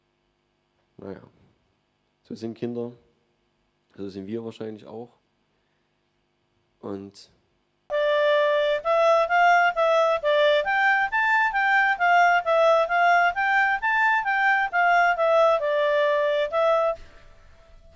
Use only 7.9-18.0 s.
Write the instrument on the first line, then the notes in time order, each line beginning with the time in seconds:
clarinet
7.90 D5
8.84 E5
9.28 F5
9.75 E5
10.22 D5
10.64 G5
11.11 A5
11.52 G5
11.97 F5
12.44 E5
12.88 F5
13.34 G5
13.81 A5
14.24 G5
14.71 F5
15.16 E5
15.60 D5
16.50 E5